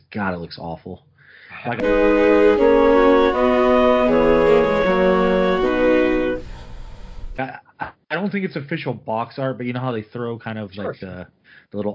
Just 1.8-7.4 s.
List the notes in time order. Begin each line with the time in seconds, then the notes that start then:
1.80 G#3 D#4 G#4 B4
2.57 A#3 C#4 C#5
2.94 F#4
3.32 B3 D#5
4.05 E3 G#4 C#5
4.47 A#3
4.65 G#3
4.84 F#3 A#3 F#4
5.60 B2 D#4 B4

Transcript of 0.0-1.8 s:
God, it looks awful. Like